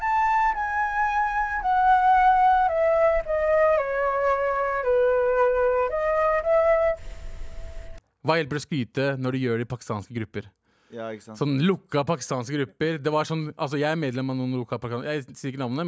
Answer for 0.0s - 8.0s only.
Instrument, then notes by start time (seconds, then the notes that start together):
flute
0.00 A5
0.54 G#5
1.61 F#5
2.68 E5
3.25 D#5
3.77 C#5
4.83 B4
5.89 D#5
6.43 E5